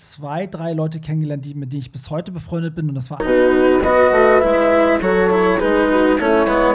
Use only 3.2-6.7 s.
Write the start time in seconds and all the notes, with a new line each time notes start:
3.20 B2 D#4 F#4 B4
3.82 B3 F#4 B4 D#5
4.11 A3
4.40 G#3 E4 E5
5.01 F#3 F#4 A4 C#5
5.30 E4
5.57 D#4 G#4 B4
5.63 G#3
5.90 F#4
6.18 A3 C#4 E4 C#5
6.46 G#3 B3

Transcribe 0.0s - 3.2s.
zwei, drei Leute kennengelernt, die, mit denen ich bis heute befreundet bin und das war